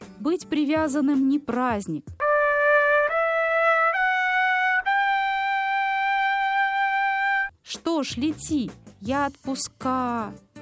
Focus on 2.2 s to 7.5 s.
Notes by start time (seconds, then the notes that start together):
2.20 D5
3.09 E5
3.93 F#5
4.85 G5